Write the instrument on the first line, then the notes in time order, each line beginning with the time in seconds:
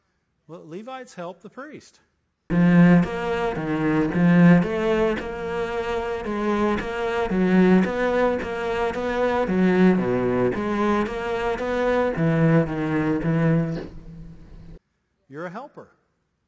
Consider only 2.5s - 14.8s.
cello
2.50 F3
3.03 A#3
3.56 D#3
4.14 F3
4.62 A3
5.19 A#3
6.25 G#3
6.80 A#3
7.30 F#3
7.84 B3
8.42 A#3
8.94 B3
9.47 F#3
9.98 B2
10.55 G#3
11.06 A#3
11.59 B3
12.16 E3
12.66 D#3
13.23 E3